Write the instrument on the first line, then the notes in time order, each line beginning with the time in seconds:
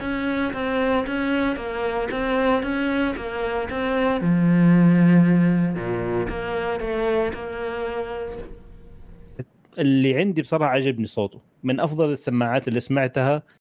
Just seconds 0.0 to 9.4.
cello
0.00 C#4
0.53 C4
1.06 C#4
1.56 A#3
2.11 C4
2.62 C#4
3.16 A#3
3.69 C4
4.20 F3
5.75 A#2
6.29 A#3
6.80 A3
7.33 A#3